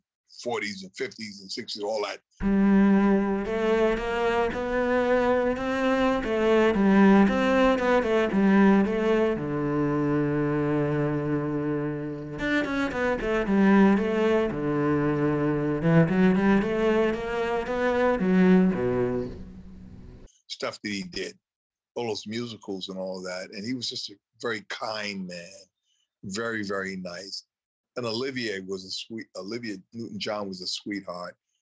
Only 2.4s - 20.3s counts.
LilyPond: \new Staff \with { instrumentName = "cello" } { \time 4/4 \tempo 4 = 114 g2 a4 ais4 | b2 c'4~ c'16 a8.~ | a16 g4 c'4 b8 a8 g8.~ | g16 a4 d2~ d8.~ |
d2. d'8 cis'8 | b8 a8 g4 a4 d4~ | d4. e8 fis8 g8 a4 | ais4 b4 fis4 b,4 | }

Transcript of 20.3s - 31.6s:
stuff that he did, all those musicals and all that. And he was just a very kind man, very, very nice. And Olivia was a sweet, Olivia Newton John was a sweetheart.